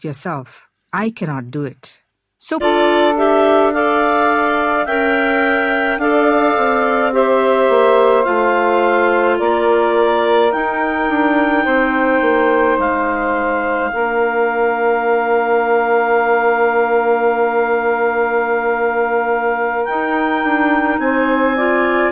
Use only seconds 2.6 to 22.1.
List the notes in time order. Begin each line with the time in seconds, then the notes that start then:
2.60 D4 F4 A4 D5
3.16 G4 E5
3.72 A4 D5 F5
4.85 C#4 A#4 E5 G5
5.98 D4 A4 D5 F5
6.57 C4
7.12 G4 C5 E5
7.69 A#3
8.23 A3 F4 F5
9.38 A#3 A#4 D5
10.52 D#4 G5
11.09 D4
11.64 C4 C5
12.21 A#3
12.78 G#3 F5
13.90 A#3 D4 A#4
19.84 D#4 G5
20.43 D4
20.98 C4 C5 G#5
21.55 F4 D5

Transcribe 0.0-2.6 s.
yourself. I cannot do it. So